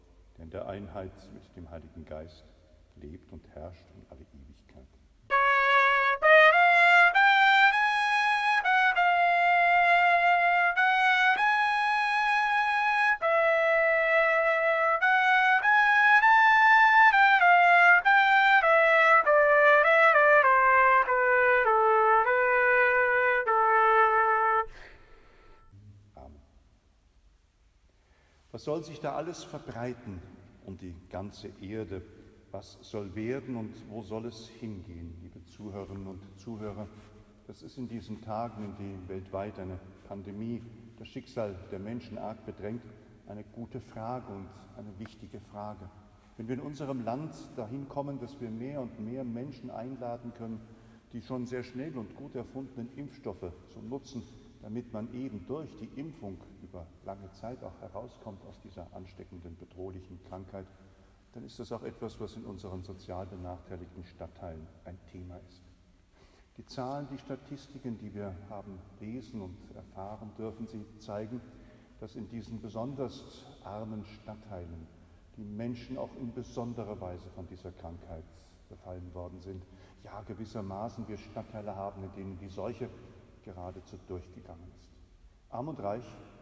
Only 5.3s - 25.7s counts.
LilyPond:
\new Staff \with { instrumentName = "trumpet" } { \time 4/4 \tempo 4 = 99 cis''4. dis''8 f''4 g''4 | gis''4. fis''8 f''2~ | f''4 fis''4 gis''2~ | gis''4 e''2. |
fis''4 gis''4 a''4. g''8 | f''4 g''4 e''4 d''4 | e''8 d''8 c''4 b'4 a'4 | b'2 a'2 | }